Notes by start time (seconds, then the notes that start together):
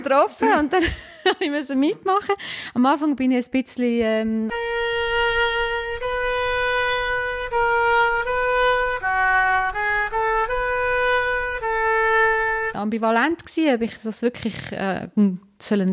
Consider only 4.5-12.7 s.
4.50 A#4
6.00 B4
7.51 A#4
8.25 B4
9.01 F#4
9.73 G#4
10.11 A4
10.48 B4
11.60 A4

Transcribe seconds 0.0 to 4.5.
getroffen und dann musste ich mitmachen. Am Anfang bin ich ein bisschen ähm,